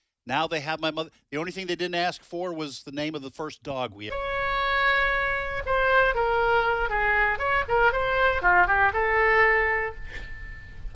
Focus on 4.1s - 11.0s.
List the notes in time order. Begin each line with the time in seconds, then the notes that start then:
4.10 C#5
5.65 C5
6.14 A#4
6.89 G#4
7.38 C#5
7.68 A#4
7.92 C5
8.41 F4
8.66 G4
8.93 A4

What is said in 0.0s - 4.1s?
Now they have my mother. The only thing they didn't ask for was the name of the first dog we